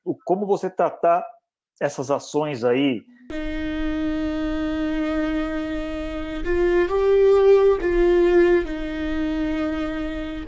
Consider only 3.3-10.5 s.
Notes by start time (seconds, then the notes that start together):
3.30 D#4
6.44 F4
6.88 G4
7.81 F4
8.64 D#4